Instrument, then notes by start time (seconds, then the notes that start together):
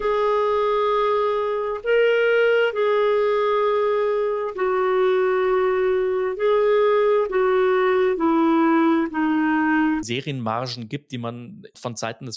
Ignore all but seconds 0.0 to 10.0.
clarinet
0.00 G#4
1.83 A#4
2.72 G#4
4.55 F#4
6.36 G#4
7.29 F#4
8.16 E4
9.10 D#4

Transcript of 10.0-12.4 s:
Serienmargen gibt, die man von Seiten des